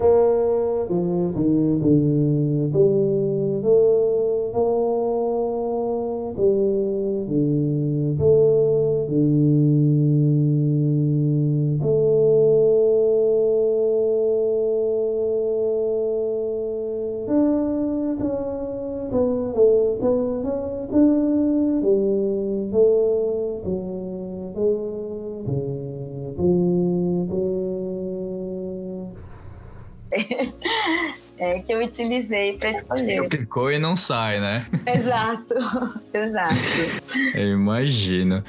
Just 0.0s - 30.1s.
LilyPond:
\new Staff \with { instrumentName = "tuba" } { \time 4/4 \tempo 4 = 66 ais4 f8 dis8 d4 g4 | a4 ais2 g4 | d4 a4 d2~ | d4 a2.~ |
a2. d'4 | cis'4 b8 a8 b8 cis'8 d'4 | g4 a4 fis4 gis4 | cis4 f4 fis2 | }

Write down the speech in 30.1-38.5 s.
aí. é, que eu utilizei para escolher. Clicou e não sai, né? Exato, exato. Eu imagino.